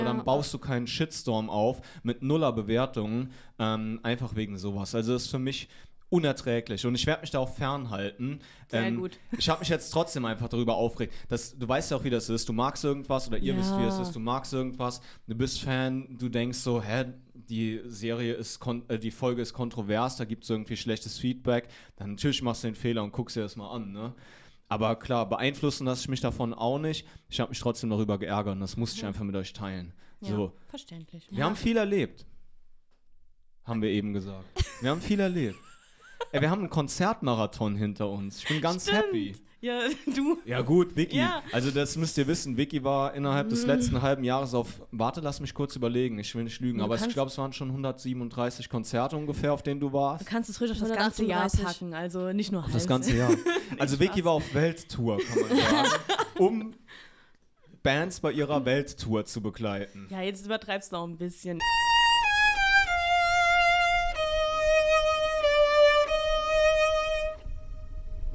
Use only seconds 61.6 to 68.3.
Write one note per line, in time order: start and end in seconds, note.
61.60 62.23 A#5
62.23 62.55 G#5
62.55 62.86 G5
62.86 64.14 F5
64.15 65.42 D#5
65.42 66.06 D5
66.07 67.35 D#5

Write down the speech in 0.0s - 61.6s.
dann baust du keinen Shitstorm auf mit Nuller-Bewertungen, ähm, einfach wegen sowas. Also das ist für mich unerträglich und ich werde mich da auch fernhalten. Sehr gut. Ich habe mich jetzt trotzdem einfach darüber aufgeregt. Das, du weißt ja auch, wie das ist. Du magst irgendwas oder ihr Ja. wisst, wie es ist. Du magst irgendwas, du bist Fan, du denkst so, hä, die Serie ist, äh, die Folge ist kontrovers, da gibt es irgendwie schlechtes Feedback. Dann natürlich machst du den Fehler und guckst dir das mal an, ne? Aber klar, beeinflussen lasse ich mich davon auch nicht. Ich habe mich trotzdem darüber geärgert und das musste ich einfach mit euch teilen. ja, So, verständlich. wir haben viel erlebt. Haben wir eben gesagt. Wir haben viel erlebt. Ey, wir haben einen Konzertmarathon hinter uns. Ich bin ganz happy. Ja, du. Ja gut, Vicky. Ja. Also das müsst ihr wissen. Vicky war innerhalb des letzten halben Jahres auf. Warte, lass mich kurz überlegen. Ich will nicht lügen, Du aber ich glaube, es waren schon 137 Konzerte ungefähr, auf denen du warst. Du kannst es ruhig auf das ganze Jahr 138. packen, also nicht nur halb. Das ganze Jahr. Also Vicky war auf Welttour, kann man sagen, um Bands bei ihrer Welttour zu begleiten. Ja, jetzt übertreibst du auch ein bisschen.